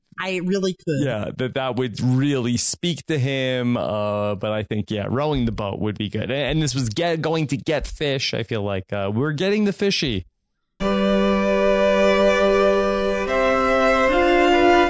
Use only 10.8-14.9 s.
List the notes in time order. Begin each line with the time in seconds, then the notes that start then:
10.80 G3 G4 B4 D5
13.26 C4 C5 E5
14.07 D4 F4 F5
14.51 B4